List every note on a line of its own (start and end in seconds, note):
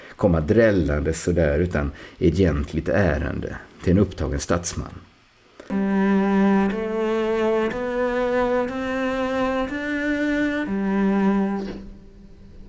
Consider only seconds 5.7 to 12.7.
5.70 6.70 G3
6.70 7.70 A3
7.71 8.68 B3
8.68 9.68 C4
9.69 10.66 D4
10.66 11.66 G3